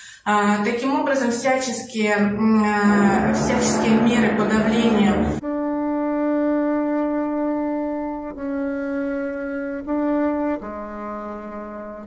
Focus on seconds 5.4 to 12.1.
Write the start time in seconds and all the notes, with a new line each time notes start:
5.40 D4
8.35 C#4
9.85 D4
10.60 G#3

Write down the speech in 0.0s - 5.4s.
А, Таким образом, всяческие, а, всяческие меры по давлению